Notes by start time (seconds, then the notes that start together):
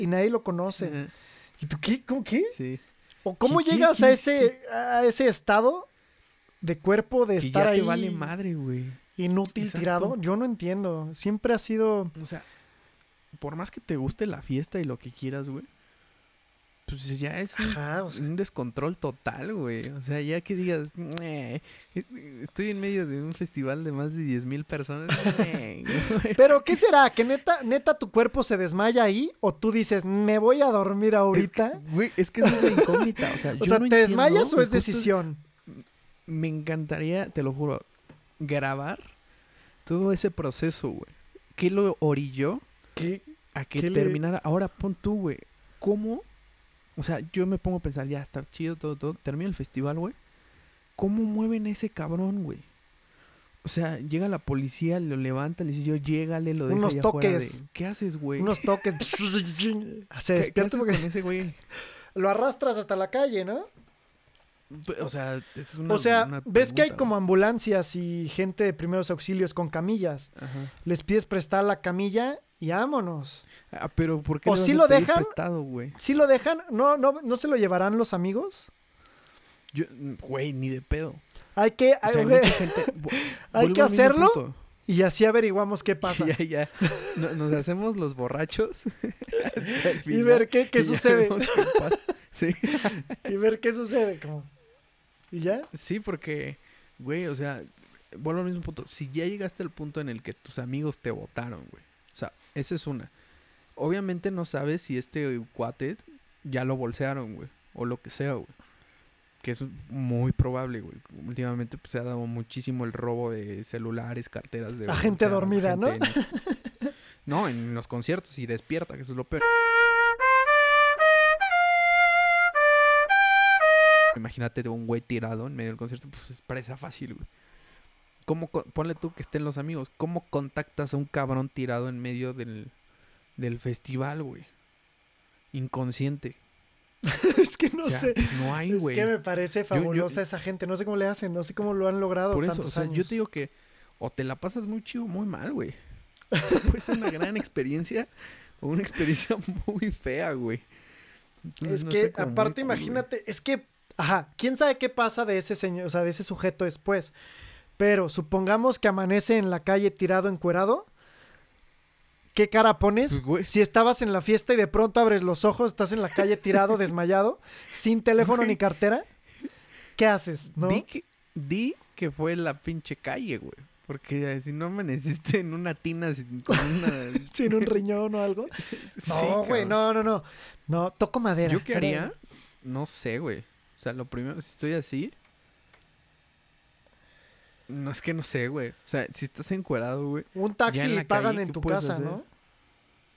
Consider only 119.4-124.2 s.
119.40 A#4
120.19 C5
120.45 D5
120.98 D#5
121.40 G5
121.50 F5
122.54 D5
123.08 G5
123.60 D#5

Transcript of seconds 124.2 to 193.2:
Imagínate un güey tirado en medio del concierto, pues es presa fácil, güey. ¿Cómo, ponle tú que estén los amigos, ¿cómo contactas a un cabrón tirado en medio del, del festival, güey? Inconsciente. es que no sé. No hay, güey. Es que me parece fabulosa esa gente. No sé cómo le hacen, no sé cómo lo han logrado. Por eso, o sea, yo te digo que o te la pasas muy chido muy mal, güey. O sea, puede ser una gran experiencia o una experiencia muy fea, güey. es que, aparte, imagínate, es que, ajá, quién sabe qué pasa de ese señor, o sea, de ese sujeto después. Pero supongamos que amanece en la calle tirado encuerado. ¿Qué cara pones? Pues, si estabas en la fiesta y de pronto abres los ojos, estás en la calle tirado, desmayado, sin teléfono ni cartera, ¿qué haces? ¿no? Di, que, fue la pinche calle, güey. Porque si no amaneciste en una tina sin, con sin un riñón o algo. No, güey, no, no, no. No, toco madera. ¿Yo qué haría? No sé, güey. O sea, lo primero, si estoy así, no es que no sé, güey. O sea, si estás encuerado, güey. Un taxi pagan en tu casa, ¿no?